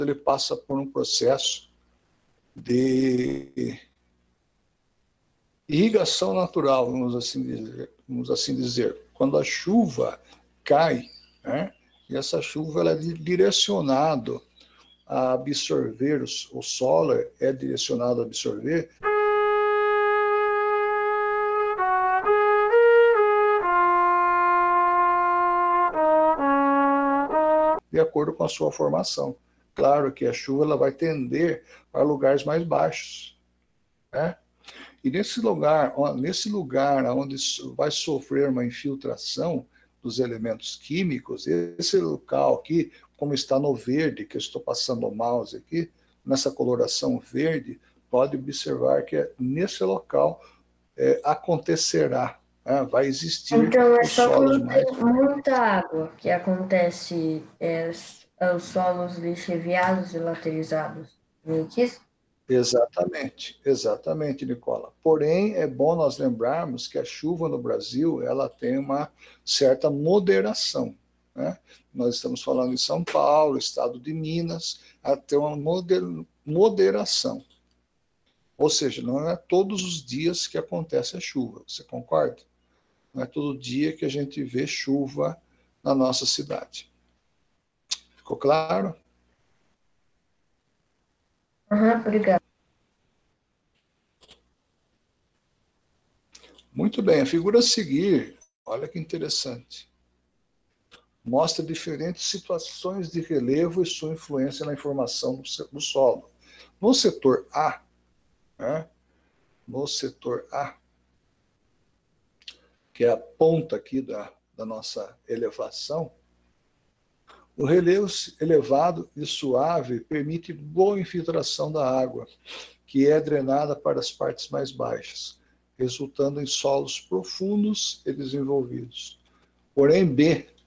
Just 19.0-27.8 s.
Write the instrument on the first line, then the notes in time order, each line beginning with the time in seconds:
trombone
19.03 G#4
21.77 F#4
22.25 G#4
22.70 A#4
23.15 G#4
23.62 F4
25.93 D#4
26.37 C#4
27.31 D#4